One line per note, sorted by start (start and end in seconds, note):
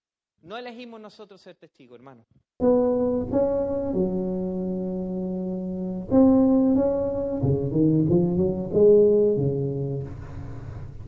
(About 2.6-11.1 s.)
2.60 3.26 B3
3.31 3.93 C#4
3.93 6.08 F#3
6.10 6.75 C4
6.75 7.41 C#4
7.42 7.71 C#3
7.71 8.04 D#3
8.09 8.37 F3
8.37 8.70 F#3
8.73 9.36 G#3
9.36 10.02 C#3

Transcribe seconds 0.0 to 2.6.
No elegimos nosotros ser testigos, hermano.